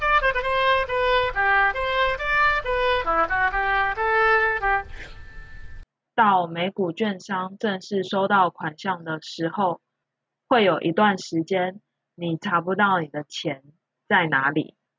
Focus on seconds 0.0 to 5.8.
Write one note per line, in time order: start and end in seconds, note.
0.00 0.21 D5
0.21 0.32 C5
0.34 0.42 B4
0.42 0.86 C5
0.88 1.32 B4
1.34 1.74 G4
1.74 2.18 C5
2.18 2.62 D5
2.64 3.04 B4
3.04 3.26 E4
3.29 3.51 F#4
3.51 3.95 G4
3.96 4.60 A4
4.60 4.82 G4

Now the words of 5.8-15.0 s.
到美股券商正式收到款项的时候，会有一段时间你查不到你的钱在哪里。